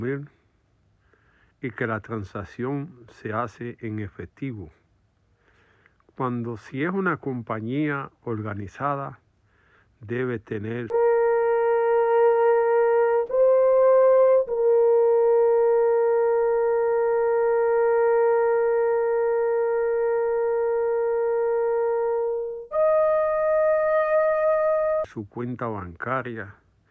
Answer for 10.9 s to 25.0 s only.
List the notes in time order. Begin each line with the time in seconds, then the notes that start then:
10.90 A#4
13.29 C5
14.47 A#4
22.71 D#5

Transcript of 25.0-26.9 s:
su cuenta bancaria